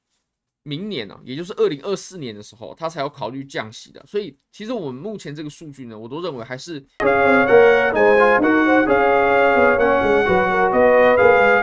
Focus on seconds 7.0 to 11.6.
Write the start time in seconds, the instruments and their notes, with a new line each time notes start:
7.00 tuba C#4, trombone G#4, horn C#5, trumpet F5
7.24 tuba C4
7.46 tuba A#3, trombone A#4, trumpet F#5
7.92 tuba G#3, trombone D#4, horn C5, trumpet G#5
8.19 trombone F4
8.38 tuba D#4, trombone F#4, horn A#4, trumpet F#5
8.65 horn C5
8.86 tuba C#4, trombone G#4, horn C#5, trumpet F5
9.55 tuba B3
9.76 tuba A#3, trombone C#4, trumpet F#5
10.02 tuba G#3
10.25 tuba F#3, trombone F#4, horn B4
10.50 horn A#4
10.71 tuba B3, horn B4, trumpet D#5
11.17 tuba A#3, trombone G#4, trumpet F5
11.37 tuba G#3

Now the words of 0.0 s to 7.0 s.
明年呢、啊，也就是二零二四年的时候，他才要考虑降息的。所以，其实我们目前这个数据呢，我都认为还是